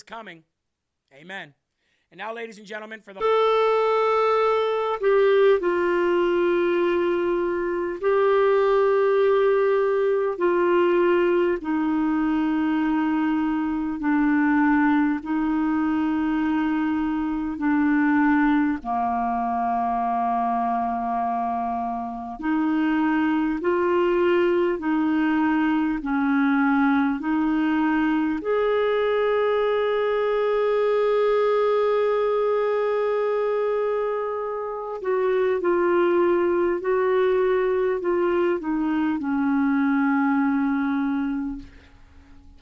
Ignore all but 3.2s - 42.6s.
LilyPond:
\new Staff \with { instrumentName = "clarinet" } { \time 4/4 \tempo 4 = 50 a'4. g'8 f'2 | g'2 f'4 dis'4~ | dis'4 d'4 dis'2 | d'4 ais2. |
dis'4 f'4 dis'4 cis'4 | dis'4 gis'2.~ | gis'2~ gis'8 fis'8 f'4 | fis'4 f'8 dis'8 cis'2 | }